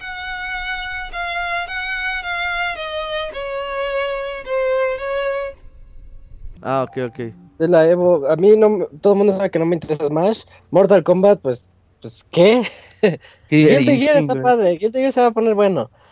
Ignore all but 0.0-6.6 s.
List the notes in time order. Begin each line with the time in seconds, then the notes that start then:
0.00 F#5
1.12 F5
1.67 F#5
2.22 F5
2.76 D#5
3.33 C#5
4.45 C5
4.98 C#5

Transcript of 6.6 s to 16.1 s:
Ah, ok, ok. De la Evo. A mí no, me- todo el mundo sabe que no me interesa Smash. Mortal Kombat, pues, pues, ¿qué? Guilty Gear está padre. Guilty Gear se va a poner bueno.